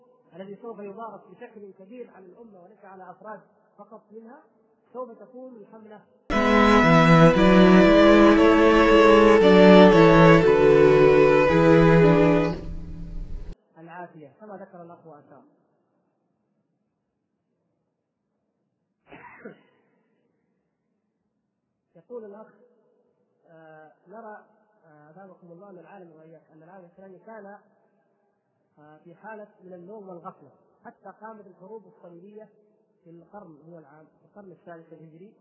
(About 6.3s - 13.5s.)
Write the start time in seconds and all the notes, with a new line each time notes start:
6.30 G#3 B3 B4 E5
6.82 E3
7.35 F#3 E4 D5
7.85 G#3
8.35 A3 A4 C#5
8.89 G#3
9.40 F#3 D4 D5
9.90 E3 E4 C#5
10.41 D3 F#4 B4
11.48 E3 E4 G#4
12.01 D4